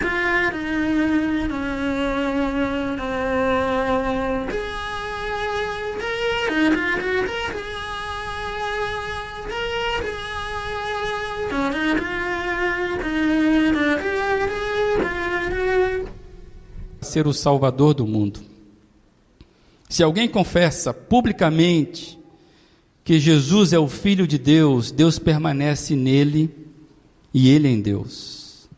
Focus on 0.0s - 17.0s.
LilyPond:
\new Staff \with { instrumentName = "cello" } { \time 4/4 \tempo 4 = 120 f'4 dis'2 cis'4~ | cis'2 c'2~ | c'4 gis'2. | ais'4 dis'8 f'8 fis'8 ais'8 gis'4~ |
gis'2. ais'4 | gis'2. cis'8 dis'8 | f'2 dis'4. d'8 | g'4 gis'4 f'4 fis'4 | }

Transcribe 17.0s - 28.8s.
ser o Salvador do mundo. Se alguém confessa publicamente que Jesus é o Filho de Deus, Deus permanece nele e ele em Deus.